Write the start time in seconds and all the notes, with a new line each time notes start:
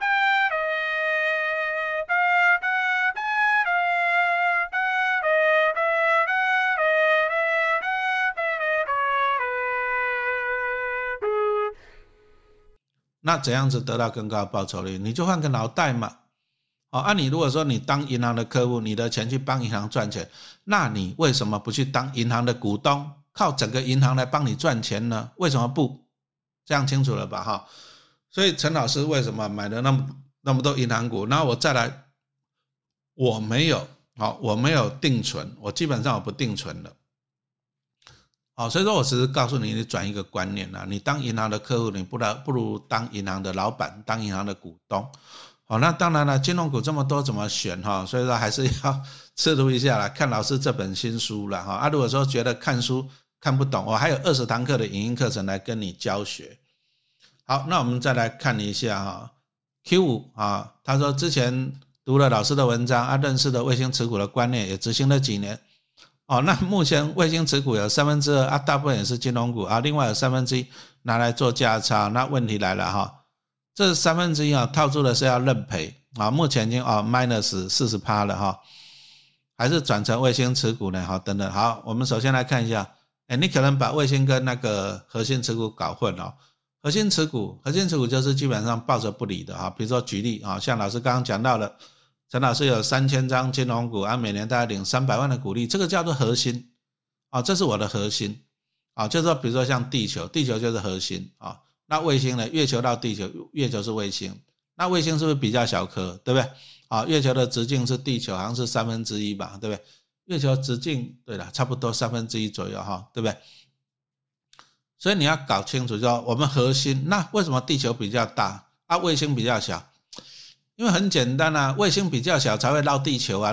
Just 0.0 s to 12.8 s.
0.00 G5
0.50 D#5
2.08 F5
2.61 F#5
3.14 G#5
3.65 F5
4.71 F#5
5.22 D#5
5.75 E5
6.27 F#5
6.77 D#5
7.29 E5
7.81 F#5
8.36 E5
8.59 D#5
8.86 C#5
9.38 B4
11.22 G#4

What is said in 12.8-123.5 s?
那怎样子得到更高的报酬率？你就换个脑袋嘛。哦，按你如果说你当银行的客户，你的钱去帮银行赚钱，那你为什么不去当银行的股东，靠整个银行来帮你赚钱呢？为什么不？这样清楚了吧？哈。所以陈老师为什么买了那么那么多银行股？那我再来，我没有，好，我没有定存，我基本上我不定存了。好，所以说我只是告诉你，你转一个观念啊，你当银行的客户，你不然不如当银行的老板，当银行的股东。好，那当然了，金融股这么多，怎么选哈？所以说还是要试读一下啦，看老师这本新书了哈。啊，如果说觉得看书看不懂，我还有二十堂课的影音课程来跟你教学。好，那我们再来看一下哈，Q 五啊，他说之前 读了老师的文章啊，认识的卫星持股的观念，也执行了几年。哦，那目前卫星持股有三分之二啊，大部分也是金融股啊，另外有三分之一拿来做价差。那问题来了哈，这三分之一啊套住的是要认赔啊，目前已经啊 minus 四十趴了哈，还是转成卫星持股呢？好，等等，好，我们首先来看一下，你可能把卫星跟那个核心持股搞混了。核心持股，核心持股就是基本上抱着不理的哈，比如说举例啊，像老师刚刚讲到的。陈老师有三千张金融股，啊，每年大概领三百万的股利，这个叫做核心啊，这是我的核心啊，就是说，比如说像地球，地球就是核心啊，那卫星呢？月球到地球，月球是卫星，那卫星是不是比较小颗，对不对？啊，月球的直径是地球好像是三分之一吧，对不对？月球直径对了，差不多三分之一左右哈，对不对？所以你要搞清楚，说我们核心，那为什么地球比较大，啊，卫星比较小？因为很简单啊，卫星比较小才会绕地球啊。